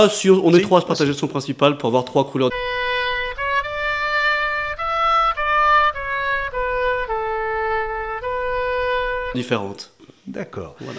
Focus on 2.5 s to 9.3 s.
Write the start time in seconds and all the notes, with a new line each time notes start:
2.50 B4
3.37 C#5
3.62 D5
4.77 E5
5.36 D5
5.93 C#5
6.52 B4
7.07 A4
8.22 B4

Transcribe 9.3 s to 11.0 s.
différentes. D'accord.